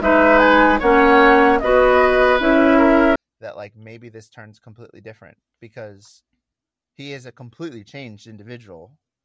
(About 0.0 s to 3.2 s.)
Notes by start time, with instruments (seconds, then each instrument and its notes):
0.00 bassoon G#3, clarinet D#4, oboe B4, flute E5
0.38 flute G#5
0.79 bassoon A#3, clarinet C#4, oboe C#5, flute F#5
1.59 bassoon B3, clarinet F#4, oboe B4, flute D#5
2.39 bassoon C#4, clarinet E4, flute E5
2.78 oboe A#4